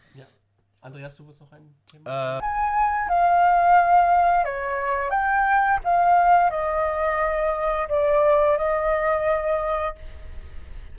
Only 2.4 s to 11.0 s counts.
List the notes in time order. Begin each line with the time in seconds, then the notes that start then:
2.40 G#5
3.08 F5
4.44 C#5
5.10 G5
5.84 F5
6.50 D#5
7.88 D5
8.57 D#5